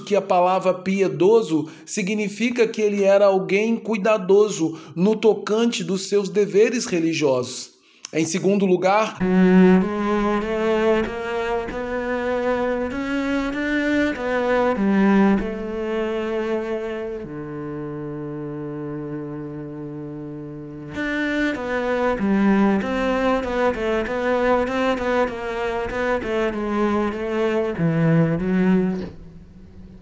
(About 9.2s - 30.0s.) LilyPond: \new Staff \with { instrumentName = "cello" } { \time 4/4 \tempo 4 = 97 fis4 gis4 a4 ais4 | b2 cis'4 d'4 | b4 g4 a2~ | a4 d2.~ |
d2. d'4 | b4 g4 c'4 b8 a8 | b4 c'8 b8 ais4 b8 a8 | gis4 a4 e4 fis4 | }